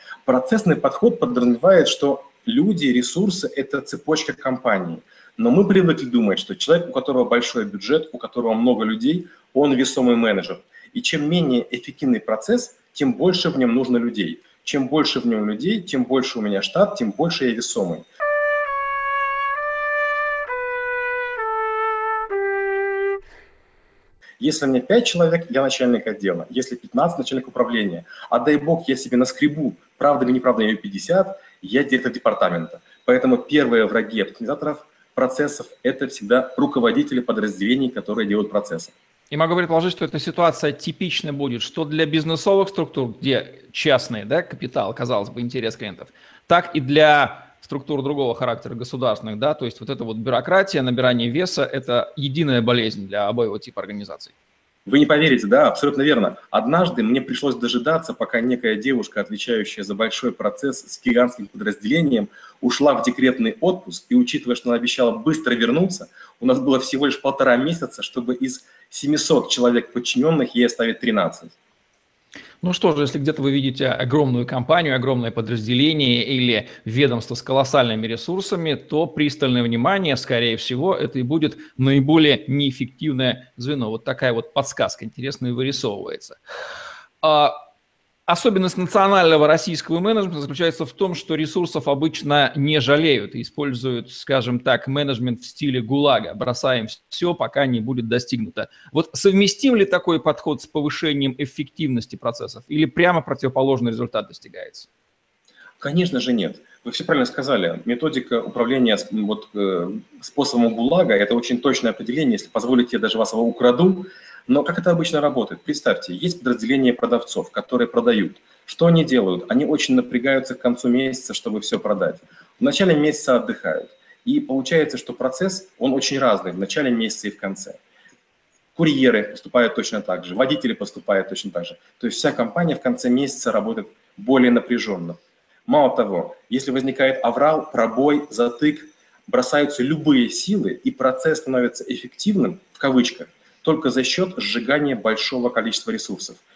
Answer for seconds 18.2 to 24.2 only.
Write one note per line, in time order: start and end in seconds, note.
18.20 18.65 D5
18.65 19.56 C#5
19.56 20.46 D5
20.48 21.37 B4
21.37 22.28 A4
22.30 23.21 G4